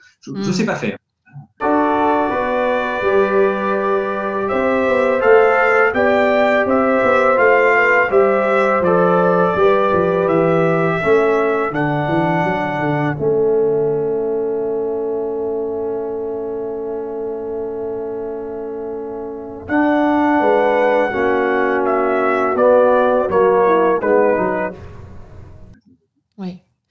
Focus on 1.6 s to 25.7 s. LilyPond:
<<
  \new Staff \with { instrumentName = "trumpet" } { \time 4/4 \tempo 4 = 83 d''1 | e''4 f''4 g''4 e''4 | f''4 e''4 d''2 | e''2 fis''2 |
e''1~ | e''1~ | e''4 fis''2. | e''4 d''4 cis''4 b'4 | }
  \new Staff \with { instrumentName = "horn" } { \time 4/4 a'4 b'2. | c''2 d''4 c''4~ | c''8 b'8 c''2 b'4~ | b'4 a'2.~ |
a'1~ | a'1~ | a'2 b'4 fis'4~ | fis'2~ fis'8 e'8 dis'4 | }
  \new Staff \with { instrumentName = "trombone" } { \time 4/4 fis'2 g'2~ | g'4 a'4 g'2 | f'4 g'4 a'4 g'4~ | g'4 cis'4 d'2 |
cis'1~ | cis'1~ | cis'4 d'2 cis'4~ | cis'4 b4 ais4 b8 dis'8 | }
  \new Staff \with { instrumentName = "tuba" } { \time 4/4 d'4 b4 g2 | c'8 b8 a4 b4 c'8 b8 | a4 g4 f4 g8 f8 | e4 a4 d8 e8 fis8 d8 |
a1~ | a1~ | a4 d'4 gis4 ais4~ | ais4 b4 fis4 gis8 fis8 | }
>>